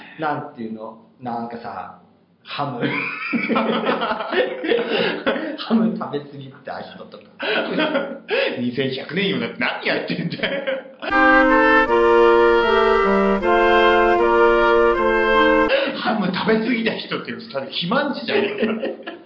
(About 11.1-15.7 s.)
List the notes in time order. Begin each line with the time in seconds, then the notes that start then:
11.10 C4 D#4 G4 C5
11.49 A4
11.85 A#3 F4 A#4 D5
12.61 A3 G4 E5
13.03 G3
13.39 A3 F4 C5 F5
14.17 A#3 A#4 D5
14.93 A3 C5
15.32 D#4